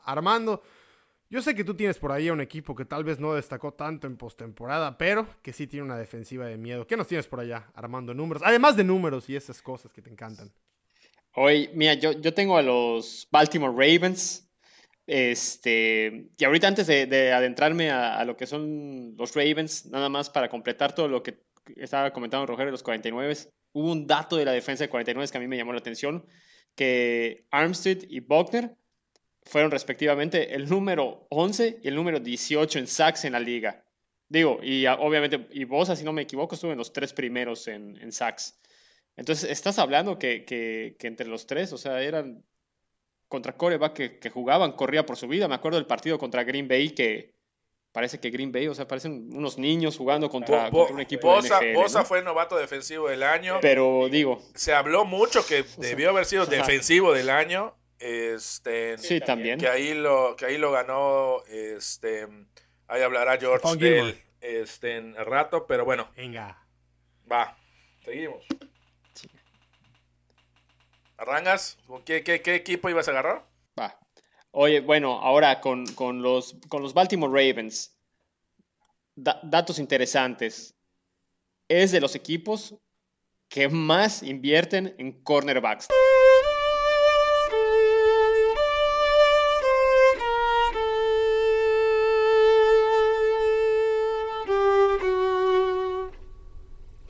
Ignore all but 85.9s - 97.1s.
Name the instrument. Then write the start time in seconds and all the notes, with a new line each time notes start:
violin
85.90 C5
86.42 D5
87.50 A4
88.55 D5
89.62 C5
90.19 A#4
90.73 A4
94.46 G4
95.01 F#4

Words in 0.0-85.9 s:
Armando, yo sé que tú tienes por ahí un equipo que tal vez no destacó tanto en postemporada, pero que sí tiene una defensiva de miedo. ¿Qué nos tienes por allá, Armando? Números, además de números y esas cosas que te encantan. Hoy, mira, yo, yo tengo a los Baltimore Ravens este, y ahorita antes de, adentrarme a, lo que son los Ravens, nada más para completar todo lo que estaba comentando Rogelio de los 49, hubo un dato de la defensa de 49 que a mí me llamó la atención, que Armstead y Buckner fueron respectivamente el número 11 y el número 18 en sacks en la liga. Digo, y obviamente, y vos, si no me equivoco, estuvo en los tres primeros en, en sacks. Entonces, estás hablando que, que, entre los tres, o sea, eran contra coreback que, que, jugaban, corría por su vida. Me acuerdo del partido contra Green Bay que parece que Green Bay, o sea, parecen unos niños jugando contra, Bo, contra un equipo Bosa, de NFL, Bosa ¿no? fue el novato defensivo del año. Pero digo, Se habló mucho que debió haber sido defensivo del año. Este, sí, también. que ahí lo que ahí lo ganó este ahí hablará George Stephon de Gilmore. él este en rato pero bueno Venga. va seguimos arrancas ¿Con qué, qué, equipo ibas a agarrar. Oye, bueno, ahora con, los, Baltimore Ravens, da- datos interesantes. Es de los equipos que más invierten en cornerbacks.